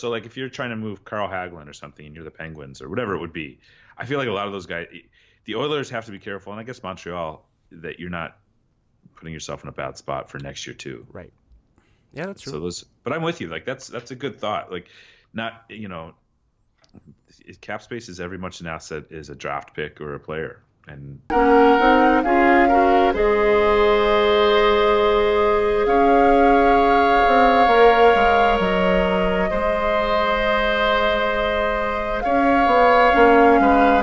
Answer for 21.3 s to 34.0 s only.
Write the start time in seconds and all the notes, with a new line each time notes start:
21.30 A#3 C#4 A#4 F#5
21.78 C4 D#4
22.22 C#4 F4 G#4 F5
22.68 F#4 A#4
23.13 G#3 G#4 C5 D#5
25.85 C#4 C#5 F5
27.27 C4
27.67 A#3 A#4
28.15 G#3
28.59 F#3 D#5
29.48 G#3 G#4 C5
32.20 C#4 C#5 F5
32.66 B3
33.11 A#3 C#4
33.59 G#3 B4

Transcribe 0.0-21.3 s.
So like if you're trying to move Carl Hagelin or something, and you're the Penguins or whatever it would be, I feel like a lot of those guys, the Oilers have to be careful, and I guess Montreal that you're not putting yourself in a bad spot for next year too. Right. Yeah, that's true. So those, but I'm with you. Like that's that's a good thought. Like not you know, cap space is every much an asset is a draft pick or a player, and